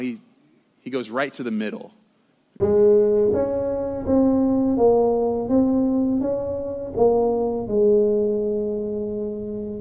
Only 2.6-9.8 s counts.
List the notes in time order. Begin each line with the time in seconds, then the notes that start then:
2.60 G#3
3.33 C#4
4.06 C4
4.77 A#3
5.48 C4
6.20 C#4
6.96 A#3
7.67 G#3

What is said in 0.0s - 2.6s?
he, he goes right to the middle. He